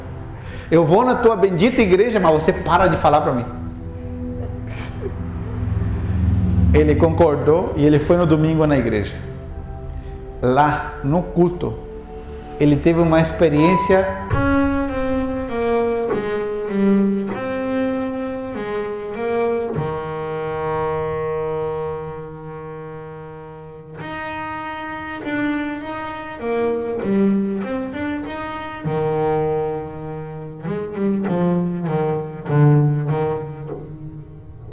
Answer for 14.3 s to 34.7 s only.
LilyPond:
\new Staff \with { instrumentName = "double bass" } { \time 4/4 \tempo 4 = 99 cis'4 c'4 ais4 gis4 | g4 c'2 gis4 | ais4 dis2.~ | dis1 |
dis'2 d'4 dis'4 | ais4 g4 c'8 d'8 dis'4 | dis2. gis8 g8 | f4 dis4 d4 dis4 | }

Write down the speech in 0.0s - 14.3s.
Eu vou na tua bendita igreja, mas você para de falar para mim. Ele concordou e ele foi no domingo na igreja. Lá, no culto, ele teve uma experiência